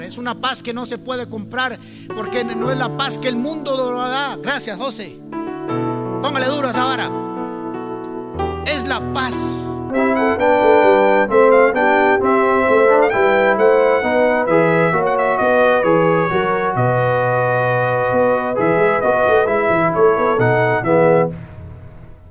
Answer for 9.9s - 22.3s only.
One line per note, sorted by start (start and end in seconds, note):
9.90 10.35 C4
9.90 10.15 G4
9.90 10.15 E5
9.97 10.39 E4
10.15 10.39 A4
10.15 10.38 F#5
10.37 10.59 B3
10.37 11.27 D4
10.37 11.29 B4
10.37 11.30 G5
10.61 10.82 A3
10.82 11.28 G3
11.27 11.73 A3
11.27 11.73 C4
11.27 11.74 C5
11.27 11.51 E5
11.51 11.73 F5
11.73 12.18 B3
11.73 12.19 D4
11.73 12.65 G4
11.73 12.20 G5
12.19 12.87 C4
12.19 12.67 C4
12.19 13.01 E5
12.65 13.13 A3
12.65 13.10 C5
12.88 13.11 D4
13.01 13.10 F5
13.10 13.57 G3
13.10 14.02 E4
13.10 13.57 B4
13.10 13.55 G5
13.57 14.02 A3
13.57 14.02 C5
13.57 14.46 F#5
14.02 14.47 B3
14.02 14.48 D#4
14.02 14.93 B4
14.46 14.92 E3
14.46 14.92 G#4
14.46 15.03 E5
14.92 15.37 A#3
14.92 15.83 F#4
14.92 15.39 C#5
15.05 15.17 F#5
15.18 15.37 E5
15.37 15.83 B3
15.37 16.31 B4
15.37 15.83 D#5
15.83 16.29 E3
15.83 16.28 G#4
15.83 16.73 C#5
16.29 16.75 F#3
16.29 18.55 F#4
16.29 16.76 A#4
16.75 18.12 B2
16.75 19.92 B4
16.75 18.57 D#5
18.12 18.57 B3
18.55 18.76 E3
18.55 19.00 G#4
18.55 19.01 E5
18.76 18.99 G#3
19.01 19.26 B3
19.01 19.46 F#4
19.01 19.46 D#5
19.27 19.46 A3
19.46 19.68 G#3
19.46 20.37 E4
19.46 19.92 E5
19.69 19.92 E3
19.92 20.17 A3
19.92 20.83 A4
19.92 20.39 C#5
20.17 20.38 B3
20.38 20.82 B2
20.38 20.84 D#4
20.38 20.83 F#5
20.82 21.28 E3
20.82 21.29 B3
20.82 21.31 G#4
20.82 21.29 E5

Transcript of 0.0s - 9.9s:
Es una paz que no se puede comprar porque no es la paz que el mundo lo da. Gracias, José. Póngale duro a. Es la paz